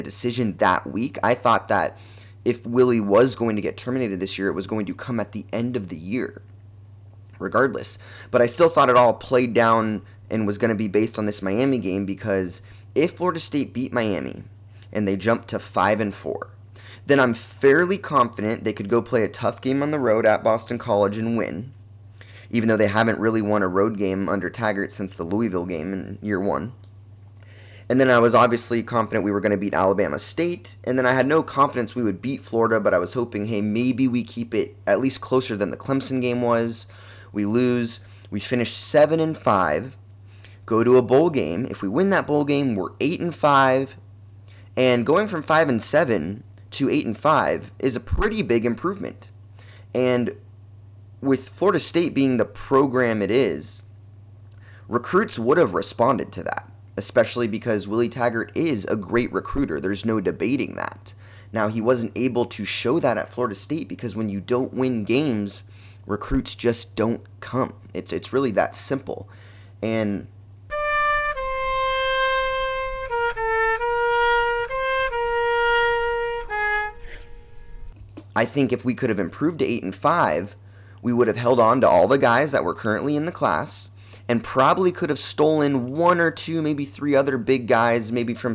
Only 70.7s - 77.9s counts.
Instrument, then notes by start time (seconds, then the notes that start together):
oboe
70.70 D5
71.35 C5
73.09 A#4
73.36 A4
73.79 A#4
74.69 C5
75.10 A#4
76.49 G#4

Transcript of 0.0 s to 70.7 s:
decision that week. I thought that if Willie was going to get terminated this year, it was going to come at the end of the year, regardless. But I still thought it all played down and was going to be based on this Miami game because if Florida State beat Miami and they jumped to 5 and 4. Then I'm fairly confident they could go play a tough game on the road at Boston College and win, even though they haven't really won a road game under Taggart since the Louisville game in year 1. And then I was obviously confident we were going to beat Alabama State. And then I had no confidence we would beat Florida, but I was hoping, hey, maybe we keep it at least closer than the Clemson game was. We lose. We finish 7 and 5. Go to a bowl game. If we win that bowl game, we're 8 and 5. And going from 5 and 7 to 8 and 5 is a pretty big improvement. And with Florida State being the program it is, recruits would have responded to that especially because Willie Taggart is a great recruiter. There's no debating that. Now, he wasn't able to show that at Florida State because when you don't win games, recruits just don't come. It's it's really that simple. And